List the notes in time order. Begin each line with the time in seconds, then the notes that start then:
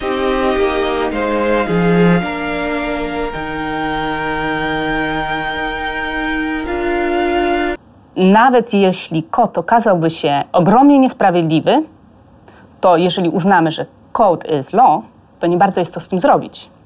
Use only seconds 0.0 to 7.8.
0.00 C4 D#4 G4 D#5
0.56 A#3
1.11 G#3 C5 F5
1.66 F3 G#4
2.20 A#3 D4 A#4
3.32 D#3 D#4 G5
5.53 D#4
6.66 D4 F4 F5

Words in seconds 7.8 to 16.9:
nawet jeśli kod okazałby się ogromnie niesprawiedliwy, to jeżeli uznamy, że code is law, to nie bardzo jest co z tym zrobić.